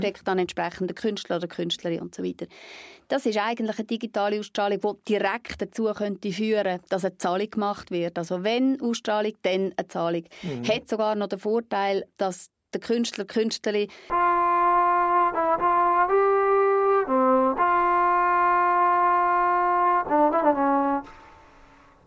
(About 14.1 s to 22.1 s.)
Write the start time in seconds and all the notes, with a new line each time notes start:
14.10 F4
15.34 E4
15.59 F4
16.08 G4
17.06 C4
17.57 F4
20.08 D4
20.31 E4
20.43 D4
20.53 C#4